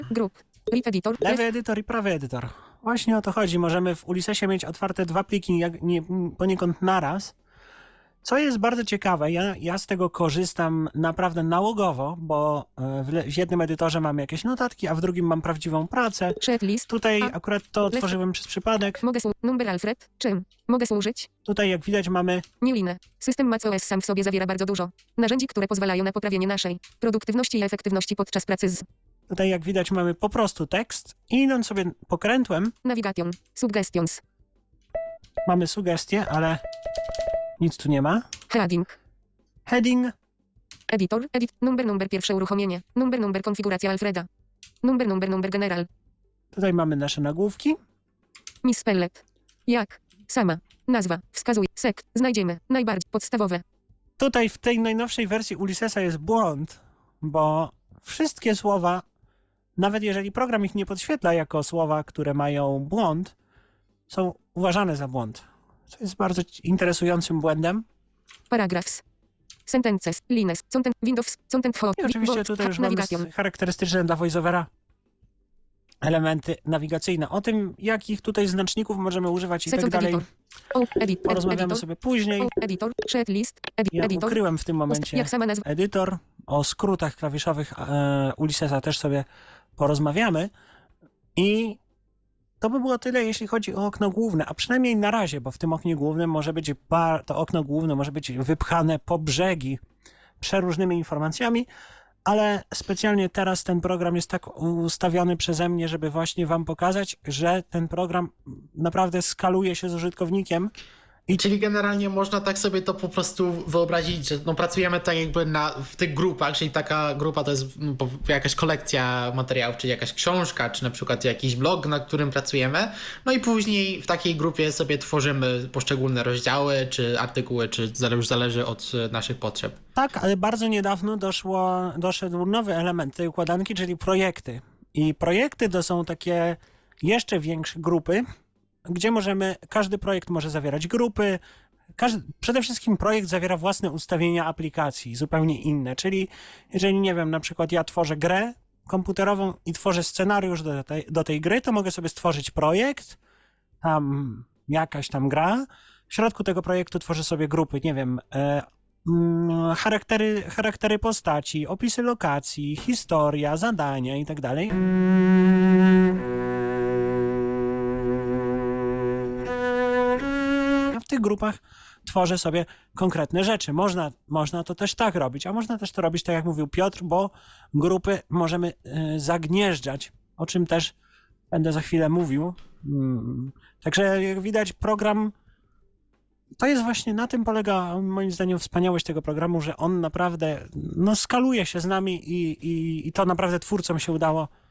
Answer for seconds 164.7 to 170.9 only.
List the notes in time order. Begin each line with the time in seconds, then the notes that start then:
164.70 F#3
166.17 B2
169.46 B3
170.20 C#4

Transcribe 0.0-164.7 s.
Group. Read editor. Left. Lewy edytor i prawy edytor. Właśnie o to chodzi. Możemy w Ulyssesie mieć otwarte dwa pliki jak nie, poniekąd naraz. Co jest bardzo ciekawe, ja, ja z tego korzystam naprawdę nałogowo, bo e, w, w jednym edytorze mam jakieś notatki, a w drugim mam prawdziwą pracę. Shetlist. Tutaj A. akurat to otworzyłem przez przypadek. Mogę służyć. Number Alfred. Czym? Mogę służyć? Tutaj jak widać mamy Newline. System macOS sam w sobie zawiera bardzo dużo narzędzi, które pozwalają na poprawienie naszej produktywności i efektywności podczas pracy z Tutaj, jak widać, mamy po prostu tekst. I idąc sobie pokrętłem, navigation, suggestions, mamy sugestie, ale nic tu nie ma. heading, Heading, editor, edit, number, number pierwsze uruchomienie, number, number konfiguracja Alfreda, number, number, number general, tutaj mamy nasze nagłówki. misspelled, jak, sama, nazwa, wskazuj, sekt, znajdziemy, najbardziej podstawowe, Tutaj w tej najnowszej wersji Ulyssesa jest błąd, bo wszystkie słowa, nawet jeżeli program ich nie podświetla jako słowa, które mają błąd, są uważane za błąd. Co jest bardzo interesującym błędem. paragraphs, sentences, lines, content, Windows, content, ho, I oczywiście tutaj już mamy charakterystyczne dla voiceovera elementy nawigacyjne. O tym, jakich tutaj znaczników możemy używać i tak dalej, porozmawiamy sobie później. editor, edi, Ja editor, ukryłem w tym momencie edytor. O skrótach klawiszowych e, Ulyssesa też sobie porozmawiamy. I to by było tyle, jeśli chodzi o okno główne, a przynajmniej na razie, bo w tym oknie głównym może być to okno główne może być wypchane po brzegi przeróżnymi informacjami, ale specjalnie teraz ten program jest tak ustawiony przeze mnie, żeby właśnie wam pokazać, że ten program naprawdę skaluje się z użytkownikiem Czyli generalnie można tak sobie to po prostu wyobrazić, że no pracujemy tak jakby na, w tych grupach, czyli taka grupa to jest po- jakaś kolekcja materiałów, czyli jakaś książka, czy na przykład jakiś blog, na którym pracujemy. No i później w takiej grupie sobie tworzymy poszczególne rozdziały, czy artykuły, czy już zależy od naszych potrzeb. Tak, ale bardzo niedawno doszło, doszedł nowy element tej układanki, czyli projekty. I projekty to są takie jeszcze większe grupy, gdzie możemy, każdy projekt może zawierać grupy. Każdy, przede wszystkim projekt zawiera własne ustawienia aplikacji, zupełnie inne. Czyli jeżeli, nie wiem, na przykład ja tworzę grę komputerową i tworzę scenariusz do tej, do tej gry, to mogę sobie stworzyć projekt, tam jakaś tam gra. W środku tego projektu tworzę sobie grupy, nie wiem, e, mm, charaktery, charaktery postaci, opisy lokacji, historia, zadania i tak dalej.